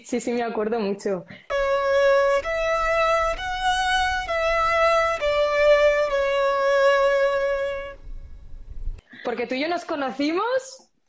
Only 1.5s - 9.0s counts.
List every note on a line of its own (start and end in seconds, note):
1.50 2.42 C#5
2.44 3.36 E5
3.37 4.27 F#5
4.27 5.19 E5
5.20 6.09 D5
6.09 7.94 C#5